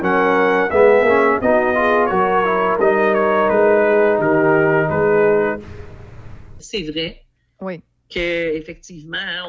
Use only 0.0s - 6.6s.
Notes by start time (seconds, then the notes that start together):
0.00 F#3 C#4 A#4 F#5
0.70 G#3 B3 G#4 E5
1.02 A#3 C#4
1.41 B3 D#4 F#4 D#5
1.74 F4 G#4
2.06 F#3 F#4 A#4 C#5
2.44 E4
2.79 G3 D#4 D#5
3.14 C#5
3.49 G#3 B4
3.86 G#4
4.17 D#3 G4 A#4
4.88 G#3 G#4 B4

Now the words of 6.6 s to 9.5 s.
c'est vrai Oui. que effectivement, hein,